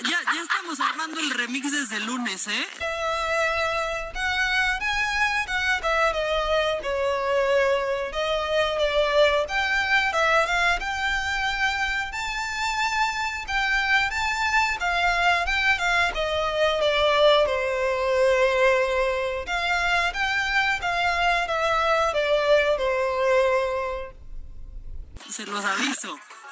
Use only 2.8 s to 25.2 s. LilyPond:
\new Staff \with { instrumentName = "violin" } { \time 4/4 \tempo 4 = 90 e''2 fis''4 gis''4 | fis''8 e''8 dis''4 cis''2 | dis''4 d''4 g''4 e''8 f''8 | g''2 a''2 |
g''4 a''4 f''4 g''8 f''8 | dis''4 d''4 c''2~ | c''4 f''4 g''4 f''4 | e''4 d''4 c''2 | }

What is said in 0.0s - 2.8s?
Ya, ya estamos armando el remix desde lunes, ¿eh?